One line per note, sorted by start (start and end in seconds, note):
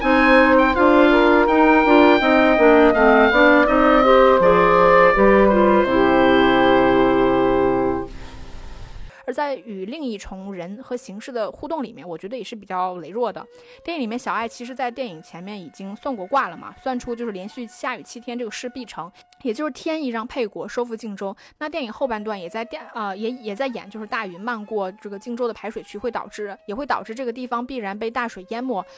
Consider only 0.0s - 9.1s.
0.00 0.75 C4
0.00 0.73 D#4
0.00 1.09 C5
0.00 0.55 G#5
0.58 0.75 G5
0.74 1.47 D4
0.74 1.47 F4
0.74 1.47 F5
1.09 2.19 A#4
1.47 1.84 D#4
1.47 1.86 D#4
1.47 2.93 G5
1.85 2.20 D4
1.85 2.19 F4
2.19 2.57 C4
2.19 2.56 D#4
2.19 3.30 D#5
2.57 2.94 A#3
2.57 2.94 D4
2.94 3.30 A3
2.94 3.31 C4
2.94 3.66 F5
3.30 3.67 B3
3.30 3.66 D4
3.30 4.04 D5
3.66 4.39 C4
3.66 4.02 D#4
3.66 4.39 D#5
4.03 4.40 G4
4.03 5.14 C5
4.39 5.12 F3
4.39 5.14 G#4
4.39 5.48 D5
5.14 5.84 G3
5.14 5.51 G4
5.14 5.87 B4
5.48 5.87 F4
5.48 8.04 C5
5.84 8.04 C3
5.84 8.07 E4
5.90 8.10 G4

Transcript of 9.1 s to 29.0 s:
而在与另一重人和形式的互动里面，我觉得也是。是比较羸弱的。电影里面，小爱其实在电影前面已经算过卦了嘛，算出就是连续下雨七天，这个事必成，也就是天意让沛国收复荆州。那电影后半段也在电啊，也也在演，就是大雨漫过这个荆州的排水渠，会导致也会导致这个地方必然被大水淹没。